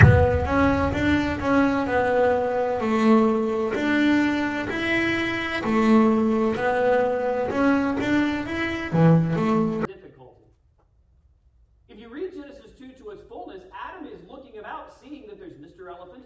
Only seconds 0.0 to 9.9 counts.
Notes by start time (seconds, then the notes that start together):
0.02 B3
0.45 C#4
0.92 D4
1.40 C#4
1.86 B3
2.80 A3
3.74 D4
4.69 E4
5.64 A3
6.56 B3
7.50 C#4
8.00 D4
8.46 E4
8.92 E3
9.36 A3